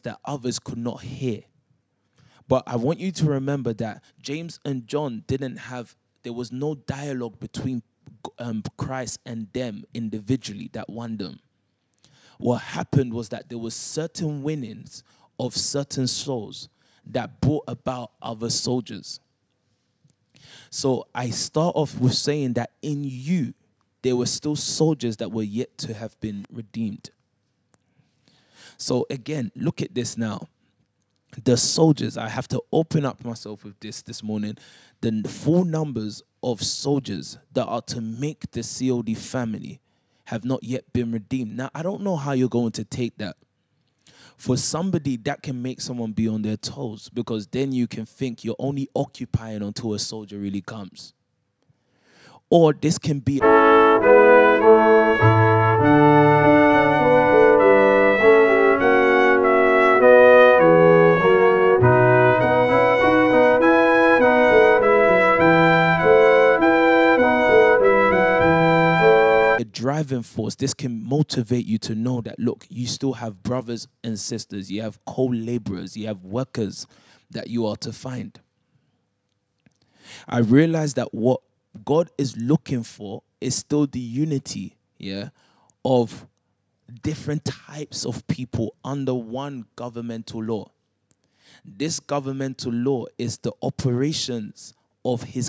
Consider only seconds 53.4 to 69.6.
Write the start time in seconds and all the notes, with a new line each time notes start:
53.40 A3 C#4 E4 A4
54.01 G#3 B3 B4
54.59 A3 C#5
55.18 A2 E4 A4
55.78 D3 D4 F#5
56.42 D4
56.72 C#4
56.98 B3 B4
57.31 A3
57.58 G3 E5
58.18 A3 C#4 A4
58.47 G4
58.79 A#3 F#4 F#5
59.43 E5
59.99 B3 D#5
60.58 E3 G#4 C#5
61.16 F#3 A#3 F#4
61.80 B2 D#4 B4
62.38 B3 B4 F#5
62.68 C#4 E4
63.00 D#4 F#4
63.30 B3 D#4
63.59 E4 G#5
64.18 B3 D#4 F#5
64.50 A3
64.79 G#3 E4 E5
65.07 F#3
65.38 E3 G5
65.98 A3 C5 F#5
66.58 E4 B4 G5
67.17 B3 D#4 F#5
67.49 A3
67.79 G3 E4 E5
68.10 F#3 F#5
68.40 E3 G5
68.99 A3 C#5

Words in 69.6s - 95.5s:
a driving force. This can motivate you to know that, look, you still have brothers and sisters, you have co laborers, you have workers that you are to find. I realize that what God is looking for is still the unity, yeah, of different types of people under one governmental law. This governmental law is the operations of his